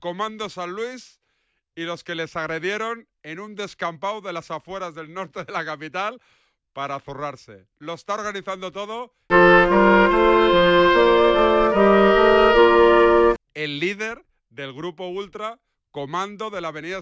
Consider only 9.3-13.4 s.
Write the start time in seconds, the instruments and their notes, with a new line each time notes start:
9.30 bassoon F3, clarinet F4, oboe A4, flute C5
9.69 bassoon G3, oboe A#4
10.09 bassoon A3, oboe C5
10.51 bassoon F3
10.93 bassoon A#3, flute D5
11.33 bassoon A3
11.71 bassoon G3, clarinet G4, oboe A#4, flute D#5
12.15 bassoon A3
12.53 bassoon A#3, clarinet F4, flute D5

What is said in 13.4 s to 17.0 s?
el líder del grupo Ultra, comando de la Avenida